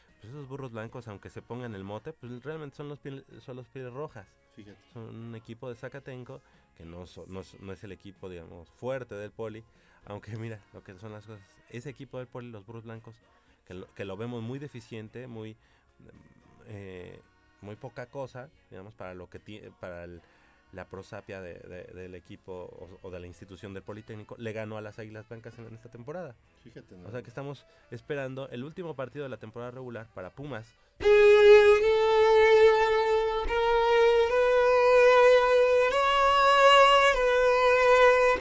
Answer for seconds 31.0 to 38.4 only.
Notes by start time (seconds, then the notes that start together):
31.02 G#4
31.81 A4
33.48 A#4
34.29 B4
35.91 C#5
37.14 B4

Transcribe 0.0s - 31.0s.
pues esos burros blancos aunque se pongan el mote pues realmente son los pieles, son los pieles rojas Fíjate. son un equipo de Zacatenco que no, so, no, no es el equipo digamos fuerte del poli aunque mira lo que son las cosas ese equipo del poli los burros blancos que lo, que lo vemos muy deficiente muy eh, muy poca cosa, digamos, para lo que tiene, para el, la prosapia de, de, del equipo o, o, de la institución del Politécnico, le ganó a las Águilas Blancas en, en esta temporada. Fíjate, ¿no? O sea que estamos esperando el último partido de la temporada regular para Pumas,